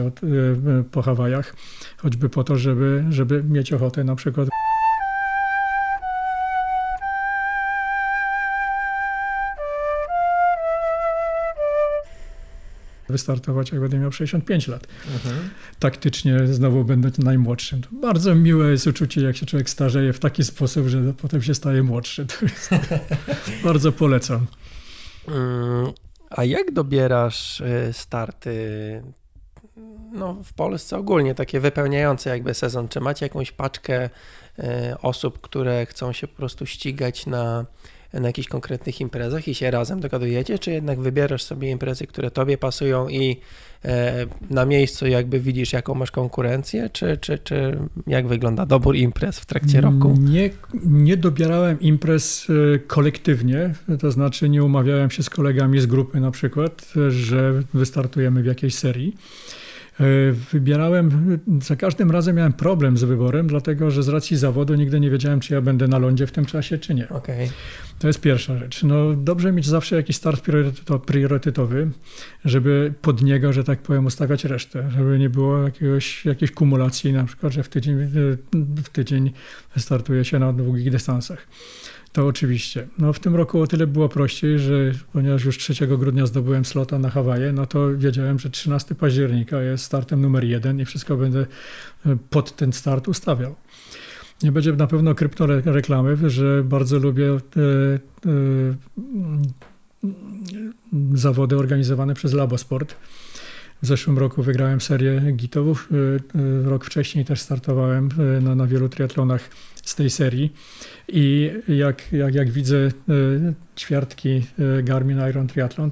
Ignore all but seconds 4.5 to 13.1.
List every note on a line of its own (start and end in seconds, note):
4.50 4.99 A5
4.99 5.98 G5
5.99 6.99 F#5
7.00 9.57 G5
9.57 10.06 D5
10.07 10.55 F5
10.55 11.54 E5
11.55 12.05 D5